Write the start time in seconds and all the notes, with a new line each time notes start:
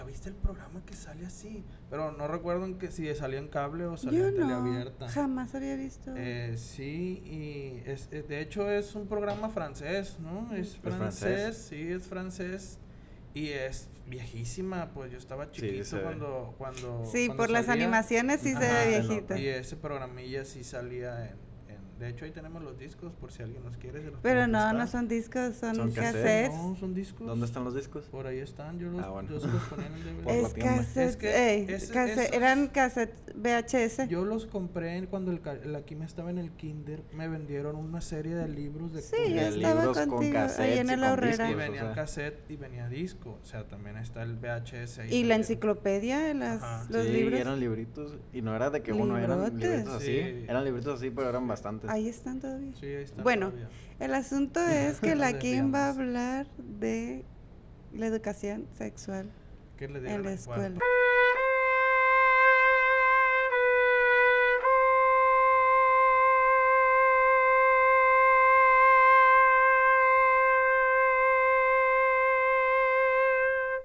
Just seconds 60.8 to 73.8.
60.80 B4
61.35 C5
63.51 B4
64.62 C5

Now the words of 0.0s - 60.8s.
viste el programa que sale así? Pero no recuerdo en que si salía en cable o salía Yo en tele no, abierta. jamás había visto. Eh, sí, y es, eh, de hecho es un programa francés, ¿no? Es francés, francés. sí, es francés. Y es viejísima, pues yo estaba chiquito cuando, cuando... sí, cuando por las animaciones sí se ve viejita. Y ese programilla sí salía en- De hecho, ahí tenemos los discos por si alguien los quiere. se los Pero no, prestar. no son discos, son, Son cassettes. No, son discos. ¿Dónde están los discos? Por ahí están, yo los, Ah, bueno. yo se los ponía en el DVD. Por la Es tienda. cassettes, Es que ey, ese- cassette- esos- eran cassettes VHS. Yo los compré cuando el, el Akime estaba en el kinder. Me vendieron una serie de libros de Sí, cómics. yo de estaba libros con contigo, ahí cassettes en y el con ahorrera. Y venía o sea. cassette y venía disco. O sea, también está el VHS. ahí y la enciclopedia, las, Ajá. los sí, libros. eran libritos. Y no era de que uno eran Librotes. libritos así. Sí. Eran libritos así, pero eran bastantes. Ahí están todavía. Sí, ahí está. Bueno, todavía. El asunto es que la Kim va a hablar de la educación sexual. ¿Qué le en la cuarto? escuela.